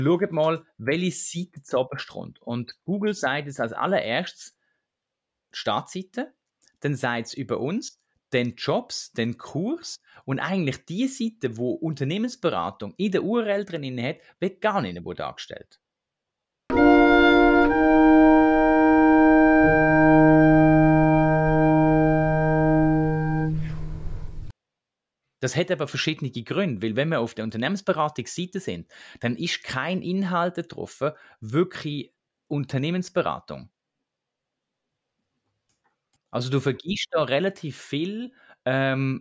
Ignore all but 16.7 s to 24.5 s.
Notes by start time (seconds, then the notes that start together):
16.70 D4 F4 A#4 F5
17.68 D#4 G5
19.64 D#3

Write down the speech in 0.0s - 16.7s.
schaut mal, welche Seite zuoberst rund. Und Google sagt es als allererstes Startseite, dann sagt es über uns, den Jobs, den Kurs und eigentlich die Seite, wo Unternehmensberatung in der URL drin hat, wird gar nicht wo dargestellt.